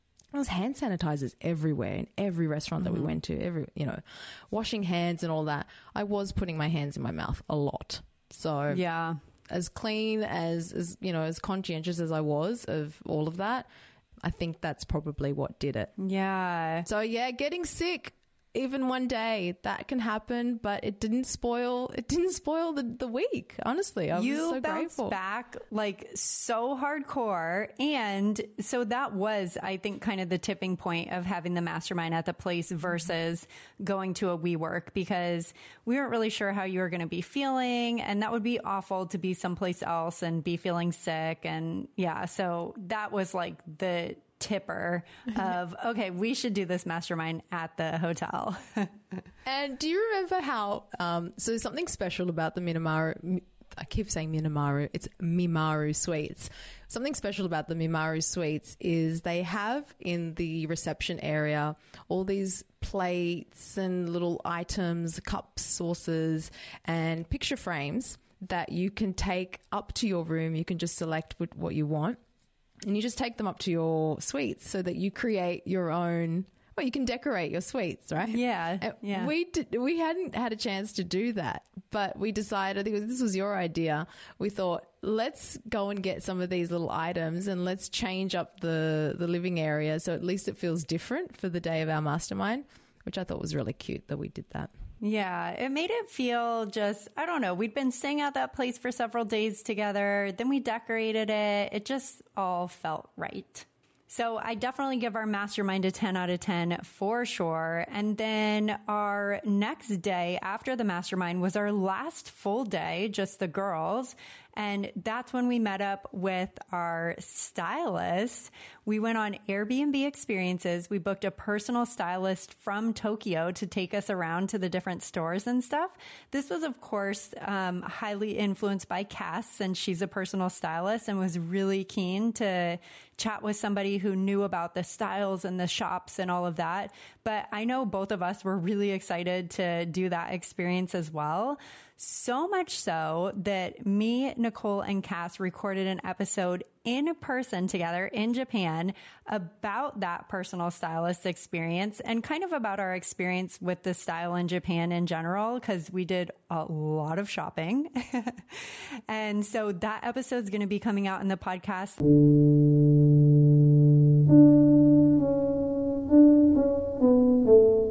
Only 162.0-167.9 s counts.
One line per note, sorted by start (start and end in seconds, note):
162.00 164.27 D3
164.29 165.18 D4
165.18 166.09 C#4
166.09 166.54 D4
166.55 167.00 C#4
167.00 167.45 B3
167.45 167.90 A3